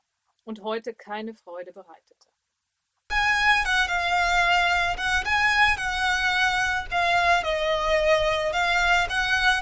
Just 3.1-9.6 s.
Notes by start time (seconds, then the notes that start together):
3.10 G#5
3.65 F#5
3.87 F5
4.97 F#5
5.25 G#5
5.77 F#5
6.91 F5
7.43 D#5
8.52 F5
9.09 F#5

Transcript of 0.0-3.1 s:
und heute keine Freude bereitete.